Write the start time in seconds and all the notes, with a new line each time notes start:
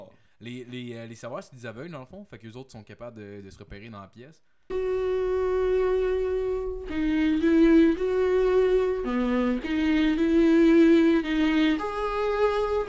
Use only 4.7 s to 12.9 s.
4.70 F#4
6.89 D#4
7.41 E4
7.97 F#4
9.04 B3
9.64 D#4
10.17 E4
11.23 D#4
11.78 G#4